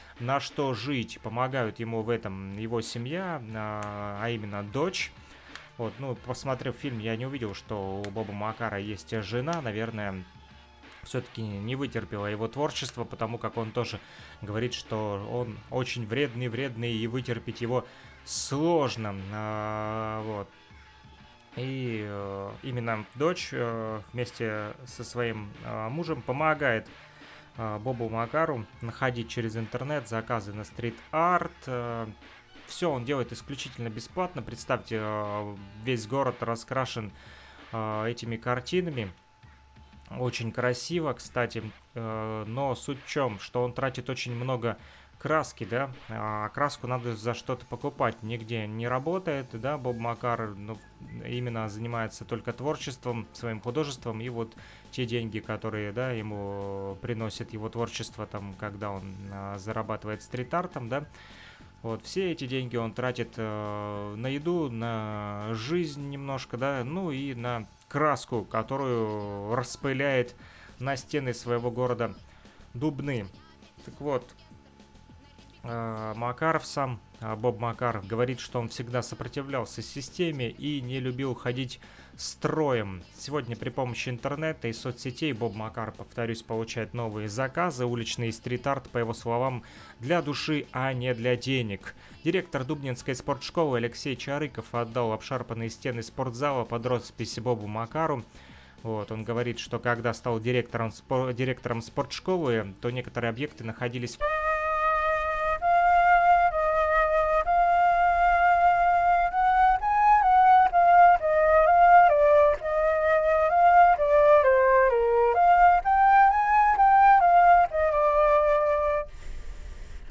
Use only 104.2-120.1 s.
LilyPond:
\new Staff \with { instrumentName = "flute" } { \time 4/4 \tempo 4 = 129 dis''2. f''4~ | f''4 dis''2 f''4~ | f''2. fis''4 | gis''4 fis''4 f''4 dis''4 |
f''4 d''4 dis''2 | f''4 d''4 c''4 ais'4 | f''4 g''4 gis''4 g''4 | f''4 dis''8 d''2~ d''8 | }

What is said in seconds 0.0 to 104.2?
на что жить. Помогают ему в этом его семья, а, а именно дочь. Вот, ну, посмотрев фильм, я не увидел, что у Боба Макара есть жена, наверное, все-таки не вытерпела его творчество, потому как он тоже говорит, что он очень вредный, вредный, и вытерпеть его сложно. А, вот. И э, именно дочь э, вместе со своим э, мужем помогает э, Бобу Макару находить через интернет заказы на стрит-арт, э, все он делает исключительно бесплатно. Представьте, э, весь город раскрашен э, этими картинами. Очень красиво, кстати. Э, но суть в чем, что он тратит очень много краски, да, а краску надо за что-то покупать, нигде не работает, да, Боб Макар ну, именно занимается только творчеством, своим художеством, и вот те деньги, которые, да, ему приносит его творчество, там, когда он а, зарабатывает стрит-артом, да, Вот, все эти деньги он тратит э, на еду, на жизнь немножко, да, ну и на краску, которую распыляет на стены своего города Дубны. Так вот, Макаров сам, э, Боб Макаров, говорит, что он всегда сопротивлялся системе и не любил ходить строем. Сегодня при помощи интернета и соцсетей Боб Макаров, повторюсь, получает новые заказы, уличный стрит-арт, по его словам, для души, а не для денег. Директор Дубнинской спортшколы Алексей Чарыков отдал обшарпанные стены спортзала под роспись Бобу Макару. Вот, он говорит, что когда стал директором, спор, директором спортшколы, то некоторые объекты находились в